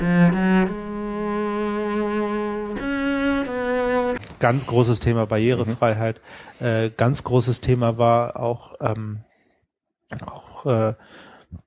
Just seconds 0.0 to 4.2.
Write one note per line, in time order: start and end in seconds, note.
0.00 0.33 F3
0.33 0.67 F#3
0.67 2.76 G#3
2.79 3.45 C#4
3.45 4.15 B3